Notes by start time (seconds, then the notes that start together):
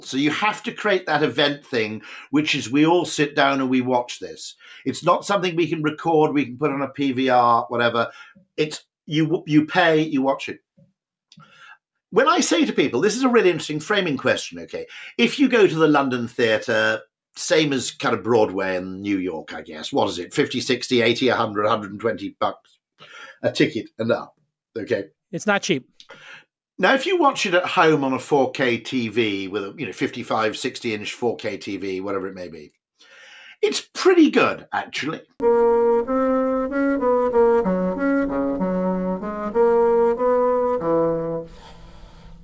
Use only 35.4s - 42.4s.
35.40 A#3
36.06 C4
36.69 C#4
36.99 B3
37.31 A#3
37.63 F#3
37.95 C#4
38.28 C#3
38.58 F#3
39.20 G#3
39.53 A#3
40.16 B3
40.79 E3